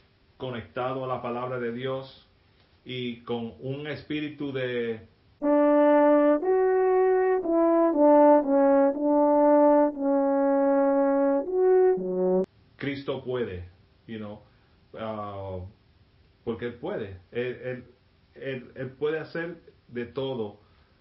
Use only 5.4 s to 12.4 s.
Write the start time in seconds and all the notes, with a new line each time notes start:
5.42 D4
6.41 F#4
7.43 E4
7.93 D4
8.43 C#4
8.94 D4
9.94 C#4
11.46 F#4
11.97 F#3